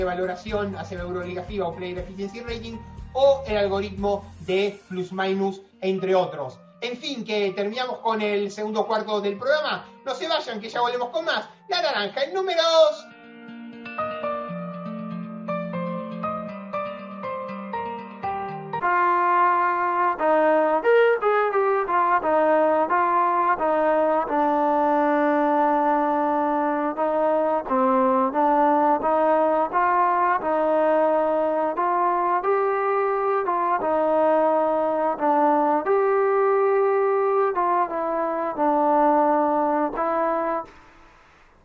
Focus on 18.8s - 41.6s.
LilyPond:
\new Staff \with { instrumentName = "trombone" } { \time 4/4 \tempo 4 = 88 f'2 dis'4 ais'8 gis'8 | g'8 f'8 dis'4 f'4 dis'4 | d'1 | dis'4 c'4 d'4 dis'4 |
f'4 dis'2 f'4 | g'4. f'8 dis'2 | d'4 g'2~ g'8 f'8 | e'4 d'2 e'4 | }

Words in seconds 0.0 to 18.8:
de valoración, aceleradura o Player Efficiency Rating, o el algoritmo de plus-minus, entre otros. En fin, que terminamos con el segundo cuarto del programa. No se vayan, que ya volvemos con más. La naranja, el número 2.